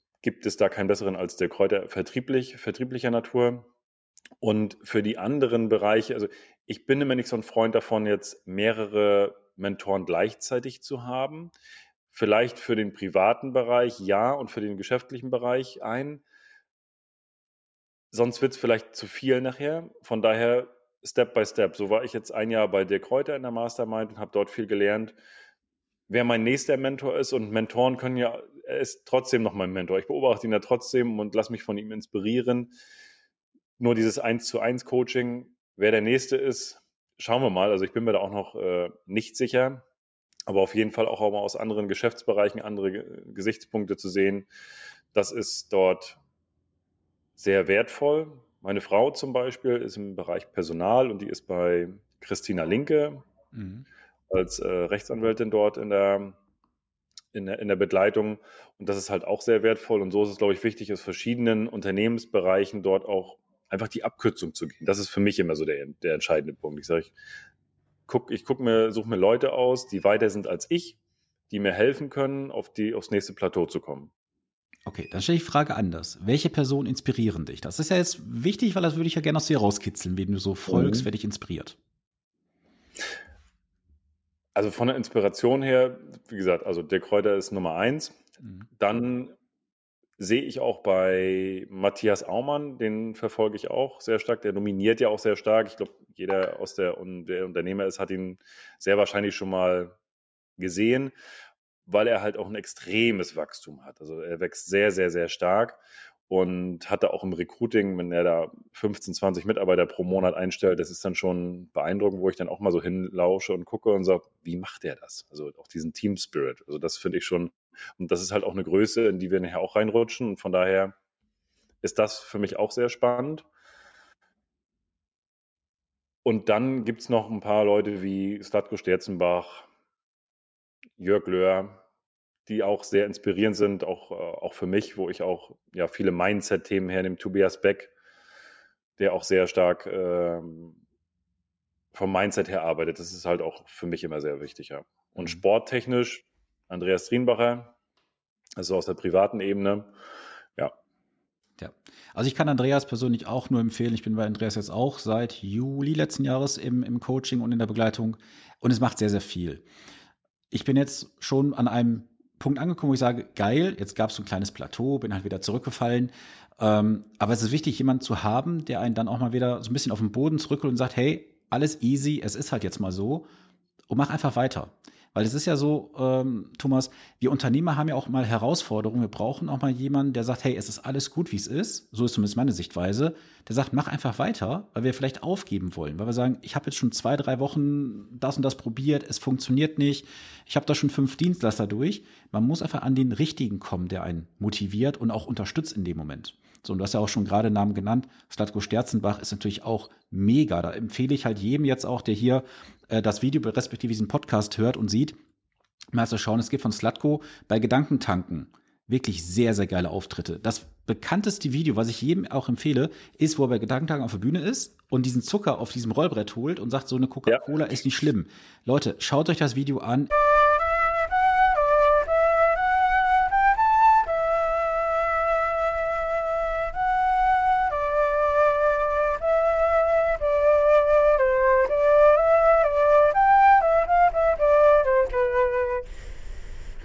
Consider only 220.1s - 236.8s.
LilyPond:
\new Staff \with { instrumentName = "flute" } { \time 4/4 \tempo 4 = 122 d''4 e''4 fis''4 d''4 | e''4 fis''4. g''8 a''4 | e''1~ | e''4. fis''2 d''8~ |
d''2~ d''8 e''4.~ | e''8 d''2 c''4 d''8~ | d''8 e''4 d''4 g''4 e''8 | f''8 e''8 d''4 c''8 b'4. | }